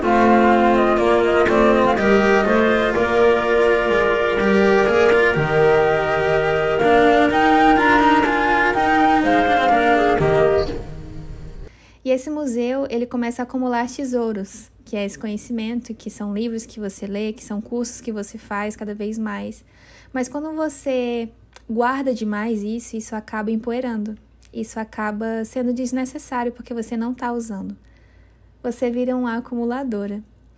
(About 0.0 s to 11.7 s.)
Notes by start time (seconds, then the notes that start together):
0.00 A3 C4 F4 F5
0.76 D#5
0.97 A#3 D5
1.24 D#5
1.47 A3 C4 D5
1.73 D#5
1.85 F5
1.95 G3 G4 A#4 D#5
2.44 A3 F4 C5
2.94 A#3 A#4 D5
3.89 G#3
4.36 G3 G4
4.86 A#3 G#4
5.12 F4
5.34 D#3 G4 D#5
6.78 A#3 D4 F5
7.29 D#4 G5
7.76 D4 F4 A#5
7.99 D#4
8.24 F4 G#5
8.73 D#4 G5
9.22 G#3 C5 F5
9.47 D4
9.57 C4
9.69 A#3 D4 A#4
9.96 G#4
10.18 D#3 A#3 G4 D#5